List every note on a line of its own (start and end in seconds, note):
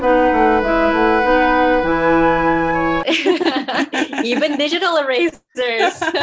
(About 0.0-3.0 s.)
0.00 0.30 B3
0.00 0.62 D#4
0.00 2.73 B4
0.00 0.61 F#5
0.32 0.62 A3
0.62 0.92 G#3
0.62 1.22 E4
0.62 0.92 E5
0.92 1.22 A3
0.92 1.83 F#5
1.22 1.82 B3
1.22 1.82 D#4
1.82 3.03 E3
1.82 3.03 E4
1.82 3.03 G#5
2.73 3.03 C#5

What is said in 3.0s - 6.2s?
even better. even digital erasers. so